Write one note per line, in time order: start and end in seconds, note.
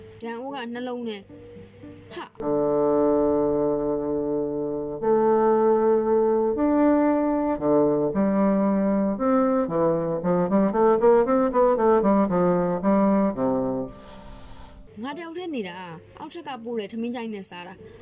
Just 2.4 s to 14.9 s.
2.40 5.00 D3
5.00 6.54 A3
6.54 7.58 D4
7.58 8.11 D3
8.14 9.17 G3
9.17 9.67 C4
9.67 10.19 E3
10.23 10.49 F3
10.49 10.71 G3
10.71 10.98 A3
11.00 11.25 A#3
11.25 11.51 C4
11.51 11.76 B3
11.76 12.02 A3
12.02 12.28 G3
12.28 12.80 F3
12.82 13.34 G3
13.34 13.86 C3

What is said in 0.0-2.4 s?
ဒန်ဦးကနှလုံးနဲ့ဟာ